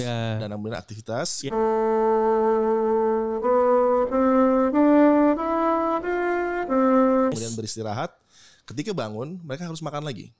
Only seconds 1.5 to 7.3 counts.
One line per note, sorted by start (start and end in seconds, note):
1.50 3.41 A3
3.41 4.05 B3
4.10 4.72 C4
4.72 5.36 D4
5.36 6.01 E4
6.02 6.66 F4
6.68 7.32 C4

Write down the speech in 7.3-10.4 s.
kemudian beristirahat. Ketika bangun, mereka harus makan lagi.